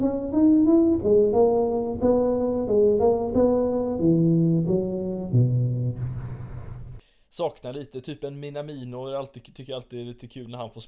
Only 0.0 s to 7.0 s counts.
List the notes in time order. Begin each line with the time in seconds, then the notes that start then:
0.00 C#4
0.32 D#4
0.65 E4
1.03 G#3
1.32 A#3
2.01 B3
2.67 G#3
2.99 A#3
3.34 B3
3.99 E3
4.67 F#3
5.32 B2